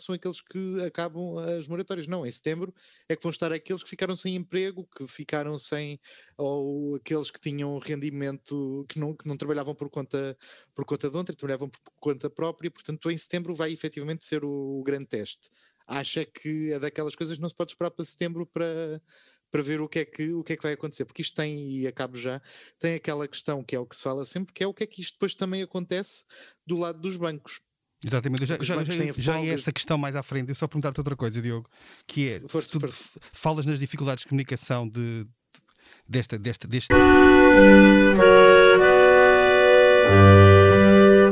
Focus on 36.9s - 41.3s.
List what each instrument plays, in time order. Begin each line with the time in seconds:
36.90 double bass B3, clarinet D4 F#4 B4
37.53 double bass G3, clarinet B4
38.16 double bass F#3, clarinet F#4 A#4 C#5
38.78 double bass B3, clarinet B4 D5
40.06 double bass G2, clarinet G4
40.69 double bass G3